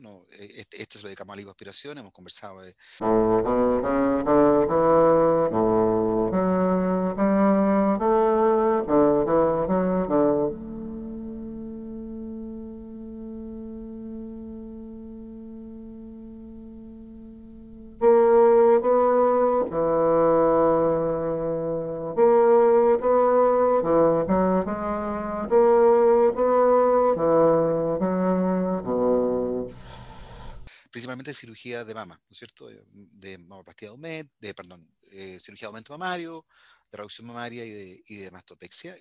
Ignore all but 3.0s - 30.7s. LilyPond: \new Staff \with { instrumentName = "bassoon" } { \time 4/4 \tempo 4 = 72 a,8 b,8 cis8 d8 e4 a,4 | fis4 g4 a4 d8 e8 | fis8 d8 a2.~ | a1~ |
a2 ais4 b4 | e2. ais4 | b4 e8 fis8 gis4 ais4 | b4 e4 fis4 b,4 | }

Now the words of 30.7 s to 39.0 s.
principalmente de cirugía de mama, ¿no es cierto? De, de mamoplastia de aumento, de, perdón, eh, cirugía de aumento mamario, de reducción mamaria y de, y de mastopexia.